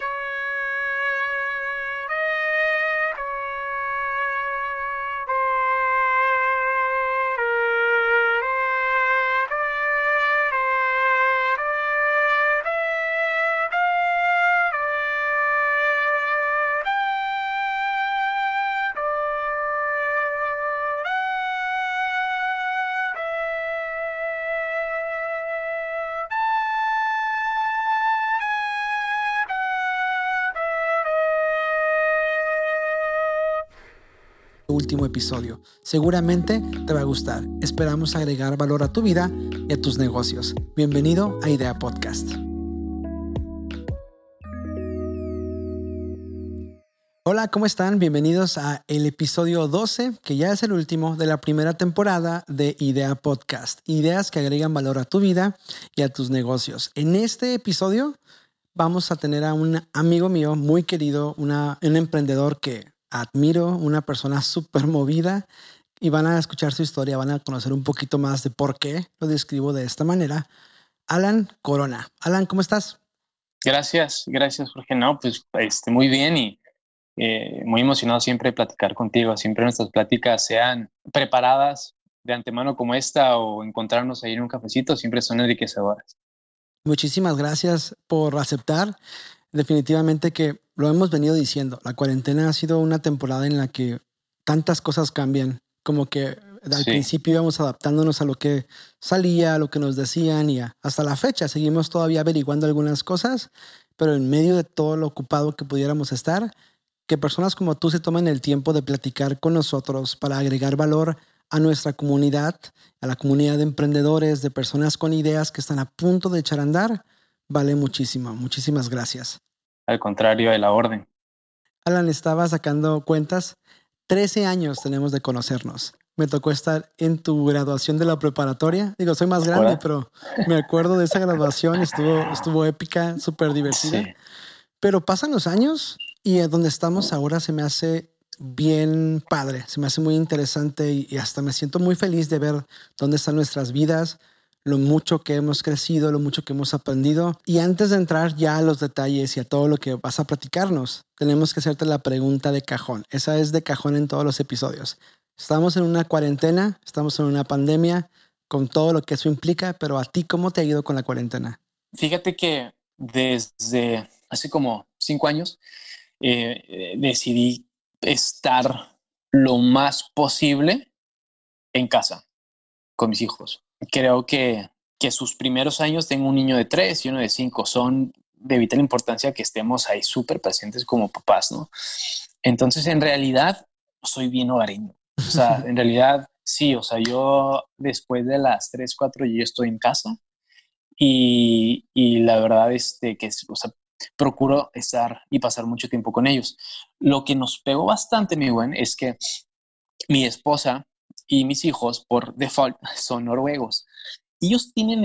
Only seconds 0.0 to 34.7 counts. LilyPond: \new Staff \with { instrumentName = "trumpet" } { \time 4/4 \tempo 4 = 57 cis''2 dis''4 cis''4~ | cis''4 c''2 ais'4 | c''4 d''4 c''4 d''4 | e''4 f''4 d''2 |
g''2 d''2 | fis''2 e''2~ | e''4 a''2 gis''4 | fis''4 e''8 dis''2~ dis''8 | }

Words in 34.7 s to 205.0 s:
último episodio? Seguramente te va a gustar. Esperamos agregar valor a tu vida y a tus negocios. Bienvenido a Idea Podcast. Hola, ¿cómo están? Bienvenidos a el episodio 12, que ya es el último de la primera temporada de Idea Podcast. Ideas que agregan valor a tu vida y a tus negocios. En este episodio vamos a tener a un amigo mío muy querido, una, un emprendedor que admiro, una persona súper movida y van a escuchar su historia, van a conocer un poquito más de por qué lo describo de esta manera. Alan Corona. Alan, ¿cómo estás? Gracias, gracias Jorge. No, pues este, muy bien y eh, muy emocionado siempre de platicar contigo. Siempre nuestras pláticas sean preparadas de antemano como esta o encontrarnos ahí en un cafecito, siempre son enriquecedoras. Muchísimas gracias por aceptar. Definitivamente que lo hemos venido diciendo. La cuarentena ha sido una temporada en la que tantas cosas cambian, como que al principio íbamos adaptándonos a lo que salía, a lo que nos decían y hasta la fecha seguimos todavía averiguando algunas cosas, pero en medio de todo lo ocupado que pudiéramos estar, que personas como tú se tomen el tiempo de platicar con nosotros para agregar valor a nuestra comunidad, a la comunidad de emprendedores, de personas con ideas que están a punto de echar a andar, vale muchísimo. Muchísimas gracias. Al contrario de la orden. Alan, estaba sacando cuentas. 13 años tenemos de conocernos. Me tocó estar en tu graduación de la preparatoria. Digo, soy más grande, pero me acuerdo de esa graduación. Estuvo, estuvo épica, súper divertida. Pero pasan los años y donde estamos ahora se me hace bien padre, se me hace muy interesante y, hasta me siento muy feliz de ver dónde están nuestras vidas, lo mucho que hemos crecido, lo mucho que hemos aprendido. Y antes de entrar ya a los detalles y a todo lo que vas a platicarnos, tenemos que hacerte la pregunta de cajón. Esa es de cajón en todos los episodios. Estamos en una cuarentena, estamos en una pandemia, con todo lo que eso implica, pero a ti, ¿cómo te ha ido con la cuarentena? Fíjate que desde hace como cinco años, eh, decidí estar lo más posible en casa con mis hijos. Creo que, que sus primeros años, tengo un niño de tres y uno de cinco, son de vital importancia que estemos ahí súper presentes como papás, ¿no? Entonces, en realidad, soy bien hogareño. O sea, en realidad, sí, o sea, yo después de las 3, 4 yo estoy en casa y, y la verdad es este, que, o sea, procuro estar y pasar mucho tiempo con ellos. Lo que nos pegó bastante, mi buen, es que mi esposa y mis hijos, por default, son noruegos. Ellos tienen